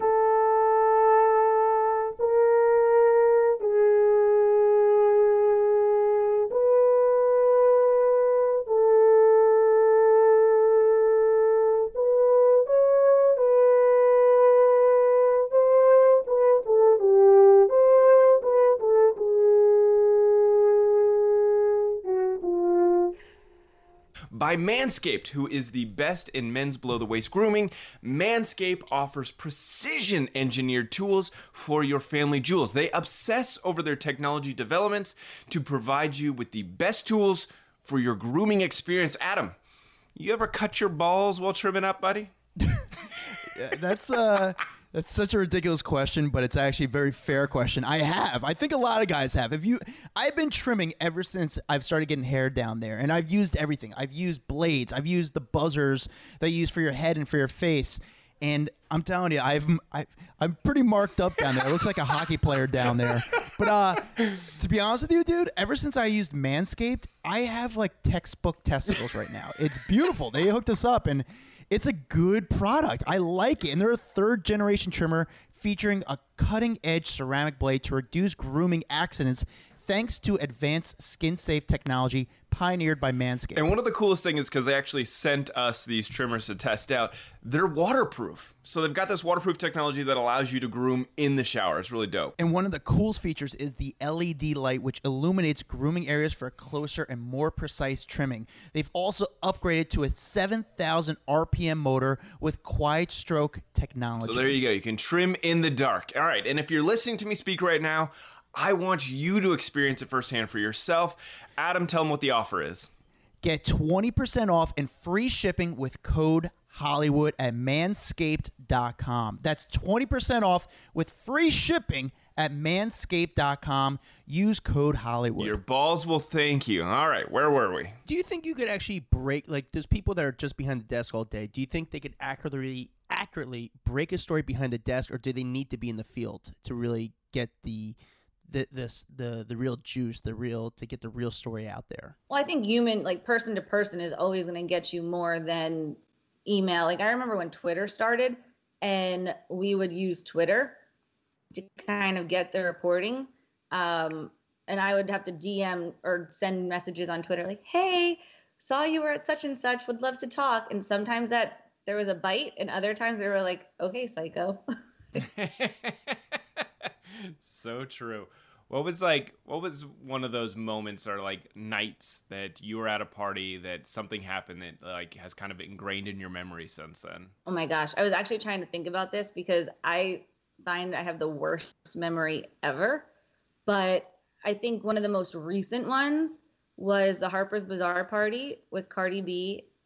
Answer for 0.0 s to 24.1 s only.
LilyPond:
\new Staff \with { instrumentName = "horn" } { \time 4/4 \tempo 4 = 83 a'2. ais'4~ | ais'4 gis'2.~ | gis'4 b'2. | a'1~ |
a'8 b'4 cis''4 b'4.~ | b'4. c''4 b'8 a'8 g'8~ | g'8 c''4 b'8 a'8 gis'4.~ | gis'2~ gis'8 fis'8 f'4 | }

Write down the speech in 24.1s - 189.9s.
by Manscaped, who is the best in men's below the waist grooming. Manscaped offers precision engineered tools for your family jewels. They obsess over their technology developments to provide you with the best tools for your grooming experience. Adam, you ever cut your balls while trimming up, buddy? That's uh that's such a ridiculous question, but it's actually a very fair question. I have. I think a lot of guys have. If you I've been trimming ever since I've started getting hair down there, and I've used everything. I've used blades, I've used the buzzers that you use for your head and for your face. And I'm telling you, I've I, I'm pretty marked up down there. It looks like a hockey player down there. But uh, to be honest with you, dude, ever since I used Manscaped, I have like textbook testicles right now. It's beautiful. They hooked us up, and it's a good product. I like it. And they're a third generation trimmer featuring a cutting edge ceramic blade to reduce grooming accidents thanks to advanced skin safe technology pioneered by Manscaped. And one of the coolest things is because they actually sent us these trimmers to test out. They're waterproof. So they've got this waterproof technology that allows you to groom in the shower. It's really dope. And one of the coolest features is the LED light, which illuminates grooming areas for a closer and more precise trimming. They've also upgraded to a 7,000 RPM motor with quiet stroke technology. So there you go. You can trim in the dark. All right. And if you're listening to me speak right now, I want you to experience it firsthand for yourself. Adam, tell them what the offer is. Get 20% off and free shipping with code Hollywood at manscaped.com. That's 20% off with free shipping at manscaped.com. Use code Hollywood. Your balls will thank you. All right, where were we? Do you think you could actually break like there's people that are just behind the desk all day. Do you think they could accurately accurately break a story behind the desk or do they need to be in the field to really get the the this the the real juice, the real to get the real story out there? Well, I think human, like person to person, is always going to get you more than email. Like I remember when Twitter started, and we would use Twitter to kind of get the reporting. Um, and I would have to DM or send messages on Twitter like, "Hey, saw you were at such and such. Would love to talk." And sometimes that there was a bite, and other times they were like, "Okay, psycho." so true. What was like what was one of those moments or like nights that you were at a party that something happened that like has kind of ingrained in your memory since then? Oh my gosh, I was actually trying to think about this because I find I have the worst memory ever. But I think one of the most recent ones was the Harper's Bazaar party with Cardi B